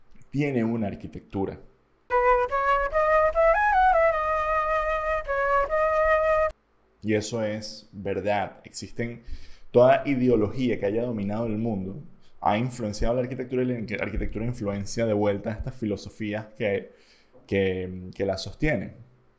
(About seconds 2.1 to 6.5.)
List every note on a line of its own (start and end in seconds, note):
2.10 2.49 B4
2.50 2.90 C#5
2.91 3.32 D#5
3.34 3.54 E5
3.54 3.72 G#5
3.72 3.93 F#5
3.93 4.11 E5
4.11 5.24 D#5
5.26 5.67 C#5
5.68 6.50 D#5